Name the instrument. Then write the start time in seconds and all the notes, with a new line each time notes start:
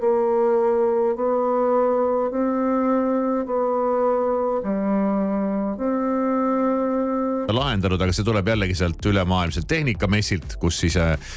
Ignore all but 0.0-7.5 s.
bassoon
0.00 A#3
1.15 B3
2.30 C4
3.46 B3
4.63 G3
5.76 C4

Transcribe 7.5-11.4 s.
on lahendatud, aga see tuleb jällegi sealt ülemaailmselt tehnikamessilt, kus siis äh,